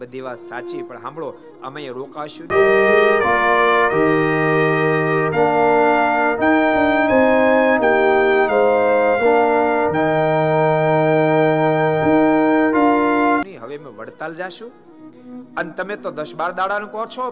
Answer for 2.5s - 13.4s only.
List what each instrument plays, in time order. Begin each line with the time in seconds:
2.50 tuba G3, trombone G4, horn A#4, trumpet D#5
2.85 tuba G#3
3.20 tuba A#3, trombone F4, trumpet D5
3.89 tuba D#3, trombone G4, trumpet D#5
5.32 tuba A#3, trombone D4, trumpet F5
6.36 trombone D#4, tuba D#4, trumpet G5
6.74 tuba D4
7.08 tuba C4, horn C5, trumpet G#5
7.79 tuba A#3, horn G4, trumpet G5
8.48 tuba G#3, horn C5, trumpet F5
9.18 tuba A#3, trombone D4, horn A#4
9.88 tuba D#3, trombone D#4, trumpet G5
12.02 tuba D#4
12.72 tuba D4, trombone F4, trumpet F5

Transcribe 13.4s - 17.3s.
નહીં, હવે અમે વડતાલ જાશું. અને તમે તો દસ બાર દાડાનું કહો છો,